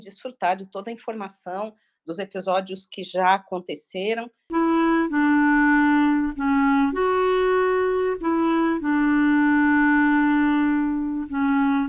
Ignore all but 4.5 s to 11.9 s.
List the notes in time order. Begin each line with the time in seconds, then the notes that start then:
4.50 E4
5.09 D4
6.36 C#4
6.92 F#4
8.20 E4
8.80 D4
11.29 C#4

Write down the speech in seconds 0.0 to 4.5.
desfrutar de toda a informação dos episódios que já aconteceram.